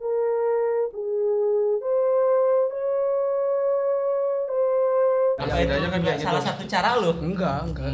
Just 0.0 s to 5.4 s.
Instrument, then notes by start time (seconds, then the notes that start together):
horn
0.00 A#4
0.93 G#4
1.81 C5
2.70 C#5
4.48 C5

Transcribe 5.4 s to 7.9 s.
Apa Ya, itu kan kayak gitu. salah satu cara lu. Enggak, enggak.